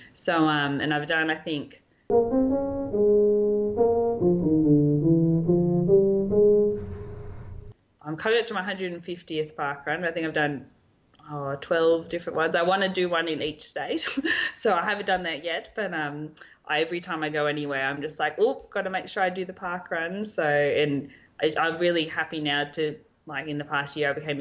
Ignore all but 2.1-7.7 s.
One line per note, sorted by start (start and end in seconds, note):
2.10 2.30 A#3
2.30 2.49 C4
2.49 2.91 C#4
2.91 3.75 G#3
3.76 4.18 A#3
4.20 4.41 F3
4.42 4.62 D#3
4.62 5.01 D3
5.01 5.43 E3
5.47 5.87 F3
5.87 6.29 G3
6.30 6.72 G#3